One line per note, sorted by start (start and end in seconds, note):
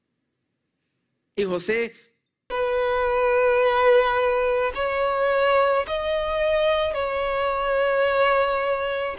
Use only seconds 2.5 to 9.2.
2.50 4.72 B4
4.74 5.85 C#5
5.87 6.93 D#5
6.93 9.16 C#5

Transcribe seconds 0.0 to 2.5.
Y José